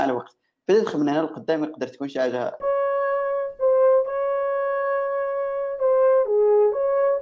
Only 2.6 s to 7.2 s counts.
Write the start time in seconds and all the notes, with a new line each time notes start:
2.60 C#5
3.59 C5
4.05 C#5
5.79 C5
6.25 G#4
6.72 C#5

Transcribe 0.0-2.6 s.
الوقت. بدات من هنا لقدام يقدر تكون شي حاجة